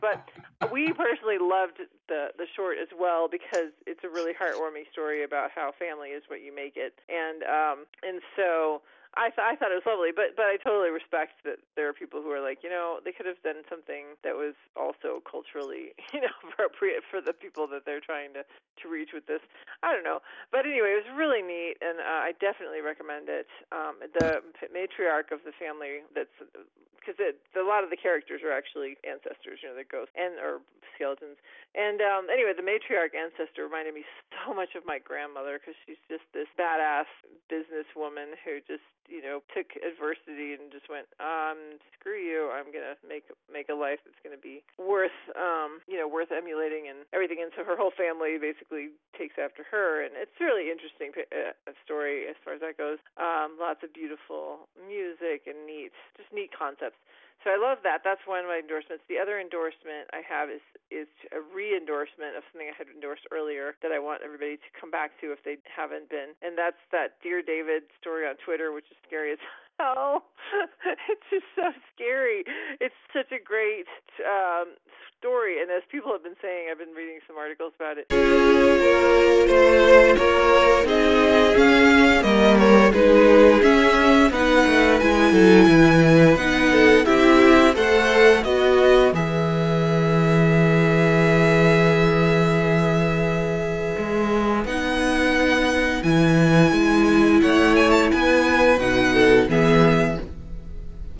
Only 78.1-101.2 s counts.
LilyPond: <<
  \new Staff \with { instrumentName = "violin" } { \time 4/4 \tempo 4 = 87 cis''2 c''4 cis''4 | dis''4 f''4 dis''8 cis''8 b'4 | e''4 fis''4 gis''2 | fis''4 e''4 fis''4 dis''4 |
e''1~ | e''1 | fis''2 gis''2 | fis''8 gis''16 a''16 gis''4 fis''4 e''4 | }
  \new Staff \with { instrumentName = "violin" } { \time 4/4 gis'4 ais'4 c''4 ais'4 | gis'2 ais'4 gis'4~ | gis'4 b'4. a'8 b'4~ | b'8 a'8 g'4 c''4 b'4~ |
b'1~ | b'1~ | b'1 | cis''4 b'4. a'8 gis'4 | }
  \new Staff \with { instrumentName = "viola" } { \time 4/4 f'1 | dis'4 cis'4 ais4 dis'4 | cis'4 dis'4 e'2 | dis'4 e'4 a'4 fis'4 |
gis'1~ | gis'1 | dis'2 e'2~ | e'2 dis'4 b4 | }
  \new Staff \with { instrumentName = "cello" } { \time 4/4 cis'4 ais4 a4 ais4 | c'4 cis'4 g4 gis4 | cis'4 b8 a8 gis8 fis8 e4 | b4 c'4 a4 b4 |
e1~ | e2. gis4 | b2 e4 gis4 | a4 b4 b,4 e4 | }
>>